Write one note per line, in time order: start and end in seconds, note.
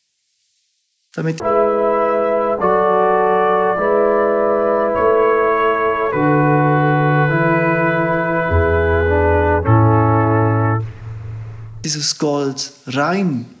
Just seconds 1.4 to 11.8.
1.40 2.60 G#3
1.40 2.58 E4
1.40 2.59 B4
1.40 2.60 E5
2.59 3.77 F#3
2.59 3.76 F#4
2.59 3.77 A4
2.59 4.94 D5
3.76 4.95 G#3
3.76 6.12 E4
3.76 5.54 B4
4.94 6.13 A3
4.94 6.12 C#5
5.54 8.48 A4
6.12 7.29 D3
6.12 7.29 F#4
6.12 9.65 B4
7.29 8.47 E3
7.29 9.05 E4
8.48 9.66 E2
8.48 9.65 G#4
9.06 9.62 D4
9.62 10.84 A2
9.62 10.79 C#4
9.62 10.83 E4
9.62 10.83 A4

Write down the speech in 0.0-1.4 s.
Damit